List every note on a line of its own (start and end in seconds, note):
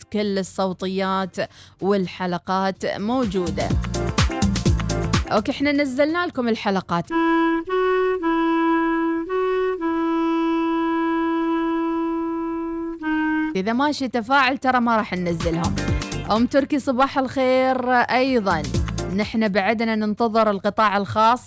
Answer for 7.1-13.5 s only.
7.10 7.62 E4
7.66 8.19 F#4
8.19 9.26 E4
9.26 9.77 F#4
9.77 12.99 E4
12.99 13.53 D#4